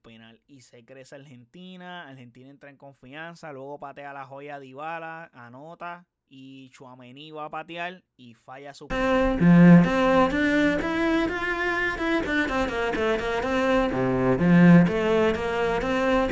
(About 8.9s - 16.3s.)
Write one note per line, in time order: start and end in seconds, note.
8.90 9.37 C4
9.39 9.84 F3
9.84 10.30 C4
10.30 10.78 D4
10.81 11.28 E4
11.28 11.98 F4
11.98 12.22 E4
12.26 12.48 D4
12.48 12.69 C4
12.69 12.92 A#3
12.95 13.19 A3
13.19 13.42 A#3
13.42 13.90 C4
13.92 14.38 C3
14.38 14.86 F3
14.87 15.34 A3
15.34 15.81 A#3
15.81 16.29 C4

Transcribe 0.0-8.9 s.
penal. Y se crece Argentina. Argentina entra en confianza. Luego patea la joya Dybala, anota. Y Chuamení va a patear y falla su